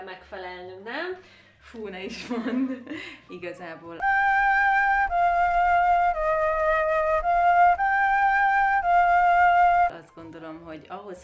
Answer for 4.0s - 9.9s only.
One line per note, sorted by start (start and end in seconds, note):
4.00 5.07 G5
5.09 6.14 F5
6.14 7.21 D#5
7.22 7.75 F5
7.76 8.82 G5
8.82 9.89 F5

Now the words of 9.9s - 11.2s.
azt gondolom, hogy ahhoz,